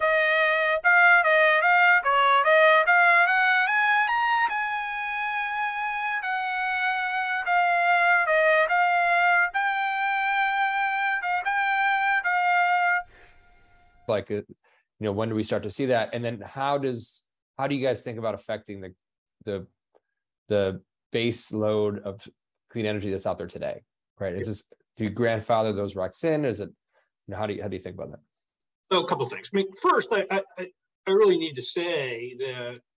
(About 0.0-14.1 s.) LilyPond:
\new Staff \with { instrumentName = "trumpet" } { \time 4/4 \tempo 4 = 147 dis''2 f''4 dis''4 | f''4 cis''4 dis''4 f''4 | fis''4 gis''4 ais''4 gis''4~ | gis''2.~ gis''16 fis''8.~ |
fis''2~ fis''16 f''4.~ f''16~ | f''16 dis''4 f''2 g''8.~ | g''2.~ g''8 f''8 | g''2 f''2 | }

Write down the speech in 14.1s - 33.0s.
Like, uh, you know, when do we start to see that? And then how does how do you guys think about affecting the the the base load of clean energy that's out there today? right? Is this do you grandfather those RECs in? Is it you know, how do you how do you think about that? So a couple of things. I mean, first, I I, I really need to say that